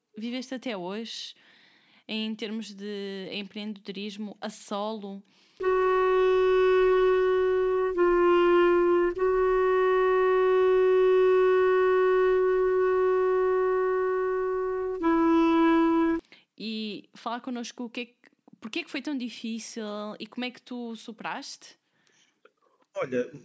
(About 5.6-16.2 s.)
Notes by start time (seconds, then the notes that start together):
5.60 F#4
7.94 F4
9.16 F#4
15.00 E4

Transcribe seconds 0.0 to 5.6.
viveste até hoje, em termos de empreendedorismo a solo,